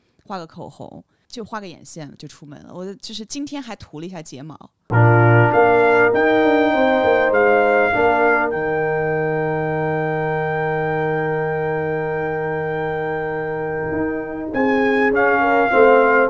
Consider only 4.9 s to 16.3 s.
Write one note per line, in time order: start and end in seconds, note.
4.90 5.50 A#2
4.90 6.12 D4
4.90 5.50 F4
4.90 5.52 A#4
5.52 6.13 A#3
5.52 6.72 A#4
5.52 6.12 F5
6.12 7.92 D#4
6.12 6.44 D#4
6.12 7.32 G5
6.44 6.73 D4
6.72 7.03 C4
6.72 7.92 C5
7.03 7.30 A#3
7.30 7.90 G#3
7.30 8.50 F5
7.92 8.53 A#3
7.92 8.51 D4
7.92 14.52 A#4
8.50 13.91 D#3
8.50 15.11 D#4
8.50 14.50 G5
13.91 14.51 D#4
14.53 15.10 C4
14.53 15.40 G#4
14.53 15.13 G#5
15.10 15.70 C#4
15.10 16.29 F5
15.40 15.70 A#4
15.70 16.29 A3
15.70 16.29 C4
15.70 16.29 C5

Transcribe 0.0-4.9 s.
画个口红，就画个眼线就出门了。我就是今天还涂了一下睫毛，